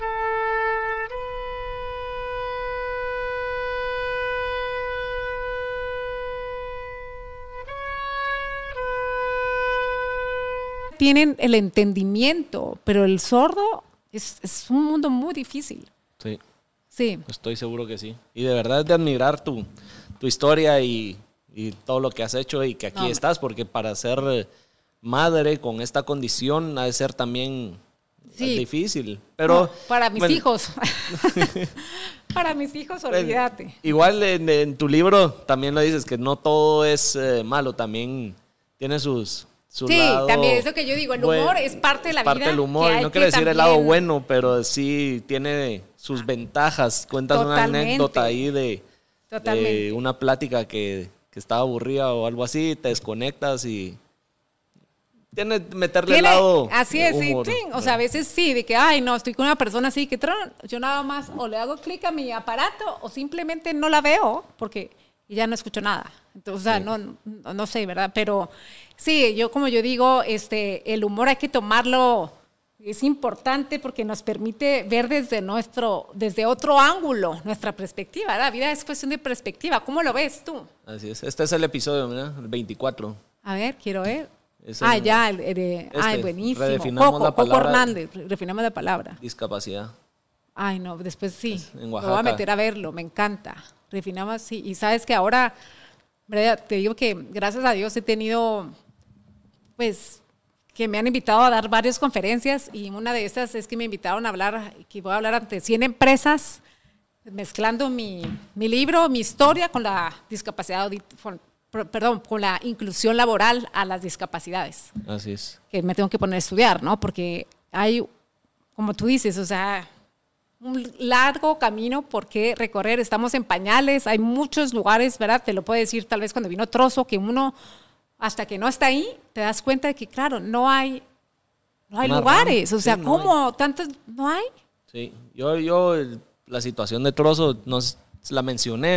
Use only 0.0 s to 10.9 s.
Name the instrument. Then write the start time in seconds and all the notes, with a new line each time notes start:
oboe
0.00 A4
1.10 B4
7.67 C#5
8.75 B4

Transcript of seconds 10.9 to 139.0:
tienen el entendimiento, pero el sordo es, es un mundo muy difícil. Sí. Sí. Estoy seguro que sí. Y de verdad es de admirar tu, tu historia y, y, todo lo que has hecho y que aquí estás, porque para ser madre con esta condición ha de ser también Sí. Difícil, pero... para mis hijos. para mis hijos, olvídate. igual en, tu libro también lo dices, que no todo es eh, malo, también tiene sus... Su sí, también es lo que yo digo, el humor es parte de la parte vida. del humor, no quiere decir el lado bueno, pero sí tiene sus ventajas. Cuentas una anécdota ahí de, de una plática que, que estaba aburrida o algo así, te desconectas y tiene meterle el lado. Así es, sí, O sea, a veces sí, de que, ay, no, estoy con una persona así, que yo nada más o le hago clic a mi aparato o simplemente no la veo porque ya no escucho nada. Entonces, o sea, no, no, sé, ¿verdad? Pero sí, yo como yo digo, este, el humor hay que tomarlo, es importante porque nos permite ver desde nuestro, desde otro ángulo nuestra perspectiva. La vida es cuestión de perspectiva. ¿Cómo lo ves tú? Así es. Este es el episodio, ¿verdad? El 24. A ver, quiero ver ah, ya, el, este, ay, buenísimo. Coco, Coco Hernández, refinamos la palabra. Discapacidad. Ay, no, después sí. Me voy a meter a verlo, me encanta. Refinamos, sí. Y sabes que ahora, te digo que gracias a Dios he tenido, pues, que me han invitado a dar varias conferencias y una de esas es que me invitaron a hablar, que voy a hablar ante 100 empresas, mezclando mi, mi libro, mi historia con la discapacidad perdón, con la inclusión laboral a las discapacidades. Así es. Que me tengo que poner a estudiar, ¿no? Porque hay, como tú dices, o sea, un largo camino por qué recorrer. Estamos en pañales, hay muchos lugares, ¿verdad? Te lo puedo decir tal vez cuando vino Trozo, que uno, hasta que no está ahí, te das cuenta de que, claro, no hay, no hay lugares. O sea, ¿cómo? ¿Tantos no hay? Sí, yo, yo, la situación de Trozo, nos, la mencioné